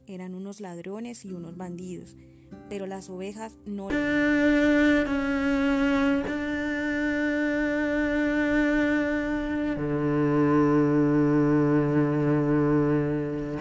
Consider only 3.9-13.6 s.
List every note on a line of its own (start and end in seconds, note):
3.90 5.06 D4
5.06 6.23 C#4
6.27 9.76 D4
9.76 13.58 D3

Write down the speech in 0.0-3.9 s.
eran unos ladrones y unos bandidos, pero las ovejas no